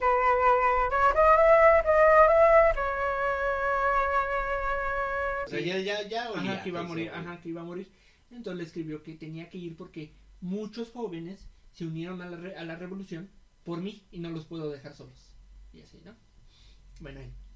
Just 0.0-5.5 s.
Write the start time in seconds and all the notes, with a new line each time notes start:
0.01 B4
0.90 C#5
1.14 D#5
1.36 E5
1.84 D#5
2.27 E5
2.75 C#5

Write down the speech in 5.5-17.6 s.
sea, ya, ya, ya olía ajá, que iba a morir, ajá, que iba a morir. Entonces le escribió que tenía que ir porque muchos jóvenes se unieron a la, re- a la revolución por mí y no los puedo dejar solos. Y así, ¿no? Bueno, eh,